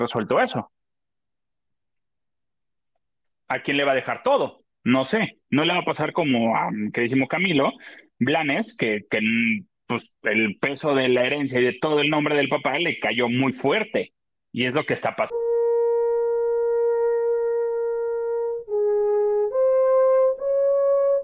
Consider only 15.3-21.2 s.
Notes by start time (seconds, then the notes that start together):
15.30 A#4
18.67 G#4
19.51 C5
20.38 C#5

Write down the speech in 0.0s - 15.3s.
resuelto eso. ¿A quién le va a dejar todo? No sé, no le va a pasar como a queridísimo Camilo Blanes, que, que pues, el peso de la herencia y de todo el nombre del papá le cayó muy fuerte y es lo que está,